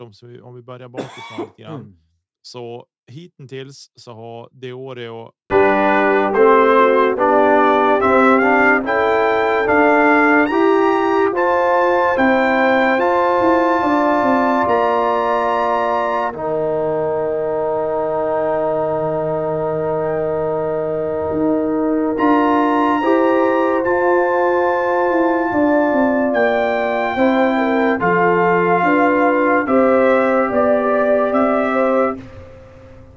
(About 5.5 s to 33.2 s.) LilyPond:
<<
  \new Staff \with { instrumentName = "trumpet" } { \time 4/4 \tempo 4 = 72 b'4 c''4 d''4 e''8 f''8 | g''4 f''4 ais''4 a''4 | g''4 a''2 ais''4~ | ais''4 g''2.~ |
g''1 | ais''2 a''2~ | a''4 g''2 f''4~ | f''4 e''4 d''4 e''4 | }
  \new Staff \with { instrumentName = "horn" } { \time 4/4 g'4. fis'8 g'2 | a'2 g'4 c''4~ | c''2 d''2~ | d''4 ais'2.~ |
ais'1~ | ais'4 c''2. | d''2 c''8 ais'8 a'4 | b'4 c''4 d''4. c''8 | }
  \new Staff \with { instrumentName = "trombone" } { \time 4/4 d'4 c'4 d'4 c'8 d'8 | e'4 d'4 g'4 f'4 | e'4 f'2.~ | f'4 dis'2.~ |
dis'1 | f'4 g'4 f'2~ | f'2 e'4 f'4~ | f'4 g'2. | }
  \new Staff \with { instrumentName = "tuba" } { \time 4/4 g4 a4 b4 c'4 | cis'4 d'4 e'4 f'4 | c'4 f'8 e'8 d'8 c'8 ais4~ | ais4 dis2.~ |
dis2. dis'4 | d'4 e'4 f'4. e'8 | d'8 c'8 ais4 c'4 f4 | d'4 c'4 b4 c'4 | }
>>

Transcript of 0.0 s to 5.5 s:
Om, om vi börjar bakifrån lite grann. Så hittills så har Deoreo